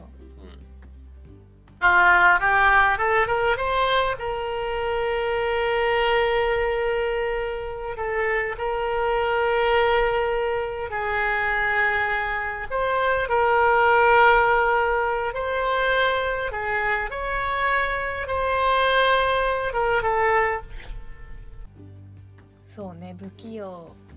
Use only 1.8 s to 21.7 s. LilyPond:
\new Staff \with { instrumentName = "oboe" } { \time 4/4 \tempo 4 = 102 f'4 g'4 a'8 ais'8 c''4 | ais'1~ | ais'2~ ais'8 a'4 ais'8~ | ais'2.~ ais'8 gis'8~ |
gis'2~ gis'8 c''4 ais'8~ | ais'2. c''4~ | c''4 gis'4 cis''2 | c''2~ c''8 ais'8 a'4 | }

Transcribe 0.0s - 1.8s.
うん